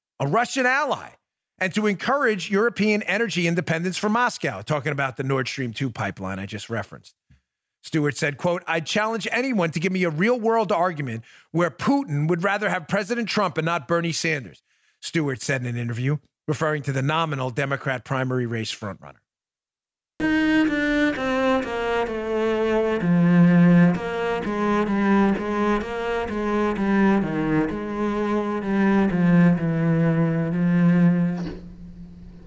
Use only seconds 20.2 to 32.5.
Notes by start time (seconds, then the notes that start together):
20.20 D#4
20.67 D4
21.16 C4
21.63 A#3
22.07 A3
23.01 F3
23.95 A#3
24.44 G#3
24.86 G3
25.38 G#3
25.81 A#3
26.29 G#3
26.76 G3
27.22 D#3
27.70 G#3
28.62 G3
29.11 F3
29.58 E3
30.51 F3